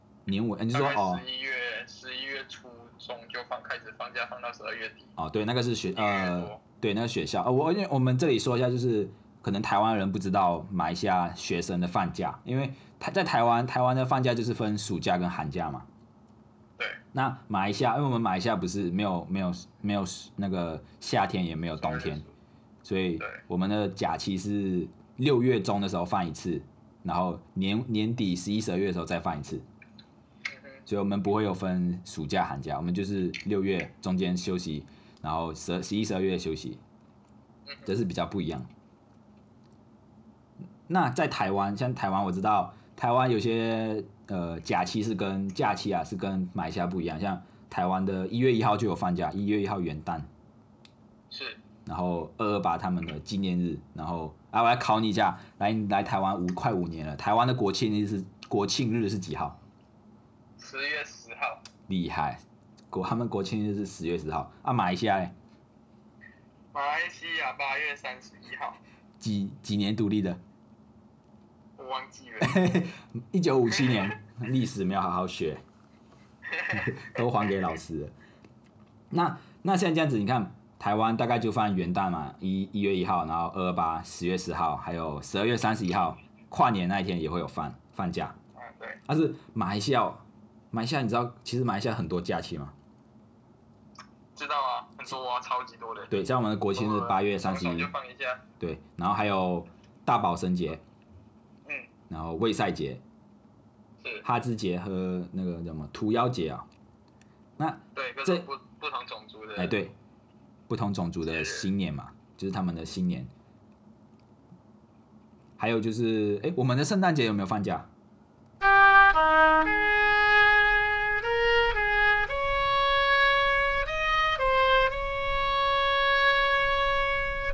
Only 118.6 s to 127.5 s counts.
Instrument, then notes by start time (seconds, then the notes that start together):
oboe
118.61 G4
119.13 D#4
119.65 G#4
121.22 A#4
121.74 G#4
122.28 C#5
123.86 D#5
124.38 C5
124.90 C#5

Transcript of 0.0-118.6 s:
年尾，你说哦十一月十一月初中就放开始放假，放到十二月底。哦，对，那个是学呃多，对，那个学校，呃，我因为我们这里说一下，就是可能台湾人不知道马来西亚学生的放假，因为他在台湾，台湾的放假就是分暑假跟寒假嘛。对，那马来西亚，因为我们马来西亚不是没有没有没有那个夏天，也没有冬天，所以我们的假期是六月中的时候放一次，然后年年底十一、十二月的时候再放一次。嗯，所以我们不会有分暑假、寒假，我们就是六月中间休息，然后十、十一、十二月休息，这是比较不一样。那在台湾，像台湾我知道，台湾有些呃假期是跟假期啊是跟马来西亚不一样，像台湾的一月一号就有放假，一月一号元旦，是。然后二二八他们的纪念日，然后啊我来考你一下，来你来台湾五快五年了，台湾的国庆日是国庆日是几号？十月十号，厉害，国他们国庆日是十月十号。啊，马来西亚嘞？马来西亚八月三十一号，几几年独立的？我忘记了。一九五七年，历史没有好好学，都还给老师了。那那现在这样子，你看台湾大概就放元旦嘛，一一月一号，然后二二八十月十号，还有十二月三十一号，跨年那一天也会有放放假。啊，对，但是马来西亚，马来西亚你知道，其实马来西亚很多假期吗？知道啊，很多啊，超级多的。对，像我们的国庆是八月三十一放一下。对，然后还有大宝生节，嗯，然后卫赛节、是，哈兹节和那个叫什么屠妖节啊。那对，各这不不同种族的。哎，，对，不同种族的新年嘛，就是他们的新年。还有就是，哎，我们的圣诞节有没有放假？